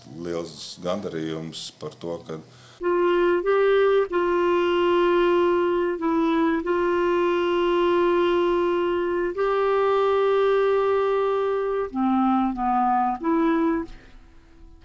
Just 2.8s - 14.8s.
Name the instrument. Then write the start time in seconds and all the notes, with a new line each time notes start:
clarinet
2.80 F4
3.42 G4
4.10 F4
5.98 E4
6.63 F4
9.35 G4
11.90 C4
12.53 B3
13.20 E4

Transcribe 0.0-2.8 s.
liels gandarījums par to, ka